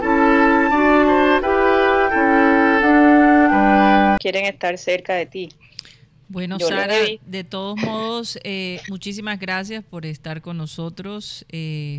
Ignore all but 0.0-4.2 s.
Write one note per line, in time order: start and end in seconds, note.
0.00 0.70 C#4
0.00 0.70 E4
0.00 0.70 A4
0.00 1.40 A5
0.70 1.40 D4
0.70 1.42 F#4
0.70 1.05 D5
1.07 1.42 C5
1.41 2.11 E4
1.41 2.10 G4
1.41 2.09 B4
1.41 2.80 G5
2.09 2.81 C#4
2.09 2.80 E4
2.09 3.49 A4
2.80 3.51 D4
2.80 4.18 D4
2.80 3.48 F#5
3.48 4.18 G3
3.48 4.18 B4
3.48 4.17 G5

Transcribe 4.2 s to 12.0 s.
quieren estar cerca de ti. Bueno, Yo Sara, de todos modos, eh, muchísimas gracias por estar con nosotros. Eh,